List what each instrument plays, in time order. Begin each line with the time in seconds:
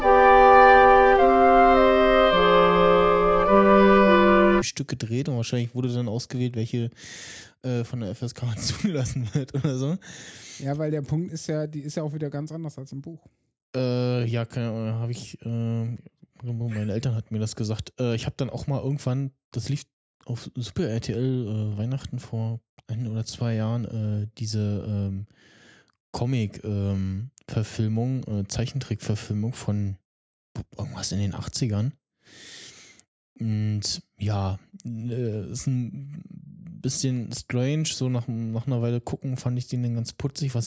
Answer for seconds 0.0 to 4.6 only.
0.00 bassoon B3, clarinet G4, oboe D5, flute G5
1.17 bassoon C4, oboe C5, flute F5
1.74 flute D#5
2.31 bassoon F3, clarinet G#4, flute D5
3.46 bassoon G3, clarinet G4, oboe B4
4.06 clarinet F4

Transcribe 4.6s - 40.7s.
Stück gedreht und wahrscheinlich wurde dann ausgewählt, welche äh, von der FSK zugelassen wird oder so. Ja, weil der Punkt ist ja, die ist ja auch wieder ganz anders als im Buch. Äh, ja, habe ich, äh, meine Eltern hatten mir das gesagt. Äh, ich habe dann auch mal irgendwann, das lief auf Super RTL äh, Weihnachten vor ein oder zwei Jahren, äh, diese ähm, Comic-Verfilmung, ähm, äh, Zeichentrick-Verfilmung von irgendwas in den 80ern. Und ja, ist ein bisschen strange, so nach, nach einer Weile gucken, fand ich den dann ganz putzig, was